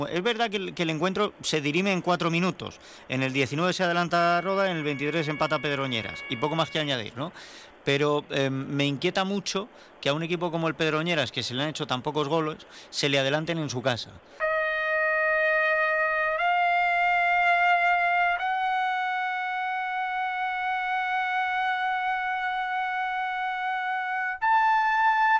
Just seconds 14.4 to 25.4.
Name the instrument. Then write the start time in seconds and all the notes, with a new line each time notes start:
trumpet
14.40 D#5
16.38 F5
18.39 F#5
24.40 A5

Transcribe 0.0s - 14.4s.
Es verdad que el, que el encuentro se dirime en cuatro minutos. En el 19 se adelanta Roda, en el 23 empata Pedroñeras y poco más que añadir, ¿no? Pero eh, me inquieta mucho que a un equipo como el Pedroñeras, que se le han hecho tan pocos goles, se le adelanten en su casa.